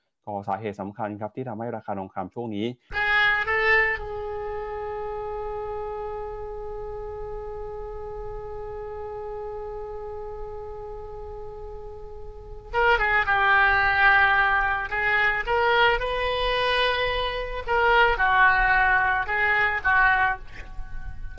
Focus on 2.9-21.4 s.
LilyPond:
\new Staff \with { instrumentName = "oboe" } { \time 4/4 \tempo 4 = 110 gis'4 a'4 gis'2~ | gis'1~ | gis'1~ | gis'1~ |
gis'2 ais'8 gis'8 g'4~ | g'2 gis'4 ais'4 | b'2. ais'4 | fis'2 gis'4 fis'4 | }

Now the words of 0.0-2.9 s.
ก็สาเหตุสำคัญครับที่ทำให้ราคาทองคำช่วงนี้